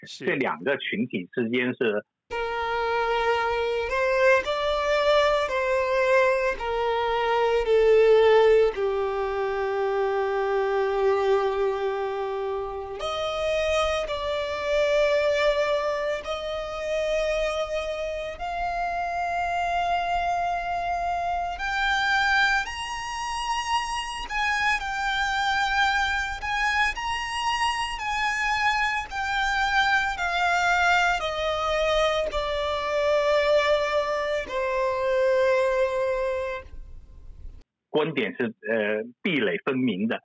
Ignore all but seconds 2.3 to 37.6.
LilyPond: \new Staff \with { instrumentName = "violin" } { \time 4/4 \tempo 4 = 56 ais'4. c''8 d''4 c''4 | ais'4 a'4 g'2~ | g'2 dis''4 d''4~ | d''4 dis''2 f''4~ |
f''2 g''4 ais''4~ | ais''8 gis''8 g''4. gis''8 ais''4 | gis''4 g''4 f''4 dis''4 | d''2 c''2 | }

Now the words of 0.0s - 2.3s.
这两个群体之间是